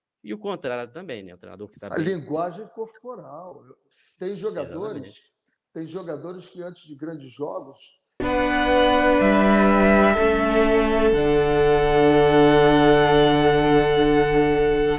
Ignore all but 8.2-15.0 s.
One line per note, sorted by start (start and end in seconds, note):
8.20 9.18 B3
8.20 10.14 D4
8.20 10.13 B4
8.20 9.20 F#5
9.20 10.17 G3
9.20 11.12 E5
10.13 11.12 A3
10.13 11.15 C#4
10.13 14.97 A4
11.12 14.99 D3
11.12 14.99 D4
11.12 14.99 F#5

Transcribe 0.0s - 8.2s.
E o contrário também, né? O treinador que está A bem... linguagem corporal. Tem jogadores, tem jogadores que antes de grandes jogos